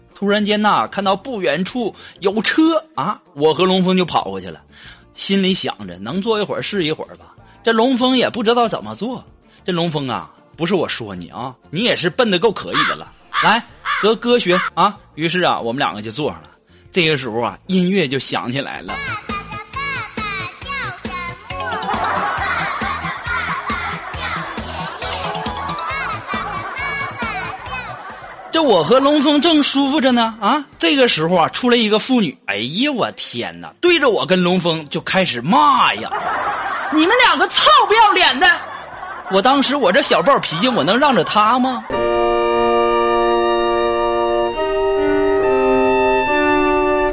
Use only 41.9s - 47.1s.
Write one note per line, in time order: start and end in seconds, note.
41.90 44.53 A#3
41.90 44.54 F4
41.90 44.51 D5
41.90 45.40 A#5
44.53 44.96 D#4
44.53 46.26 G4
44.53 46.25 D#5
44.96 45.39 D4
45.42 46.27 C4
45.42 47.12 A5
46.25 47.12 D4
46.25 47.12 F#4
46.25 47.12 D5